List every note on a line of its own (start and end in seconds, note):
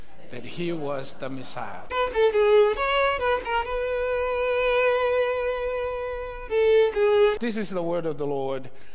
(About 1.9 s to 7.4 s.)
1.90 2.11 B4
2.13 2.33 A4
2.33 2.76 G#4
2.76 3.19 C#5
3.19 3.40 B4
3.44 3.65 A#4
3.65 6.48 B4
6.48 6.92 A4
6.94 7.37 G#4